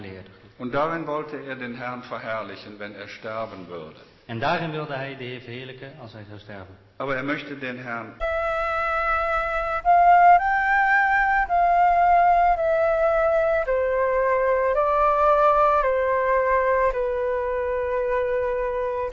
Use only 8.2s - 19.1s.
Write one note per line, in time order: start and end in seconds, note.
8.20 9.82 E5
9.84 10.38 F5
10.38 11.47 G5
11.47 12.56 F5
12.56 13.65 E5
13.66 14.75 C5
14.75 15.83 D5
15.83 16.92 C5
16.92 19.10 B4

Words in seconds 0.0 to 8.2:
de Heer te gaan. Und darin wollte er den Herrn verherrlichen, wenn er sterben würde. En daarin wilde hij de Heer verheerlijken als hij zou sterven. Aber er möchte den Herrn